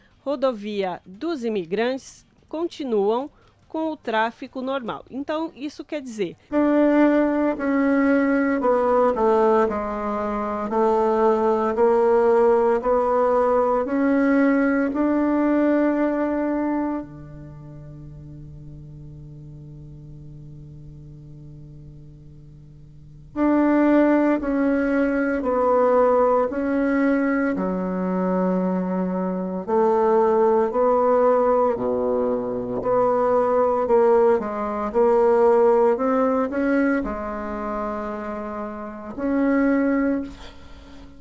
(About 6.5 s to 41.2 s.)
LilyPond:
\new Staff \with { instrumentName = "bassoon" } { \time 4/4 \tempo 4 = 57 d'4 cis'4 b8 a8 gis4 | a4 ais4 b4 cis'4 | d'2 d2~ | d1 |
d'4 cis'4 b4 cis'4 | fis2 a4 b4 | b,4 b4 ais8 gis8 ais4 | c'8 cis'8 gis2 cis'4 | }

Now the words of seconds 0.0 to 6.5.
rodovia dos imigrantes continuam com o tráfego normal. Então, isso quer dizer,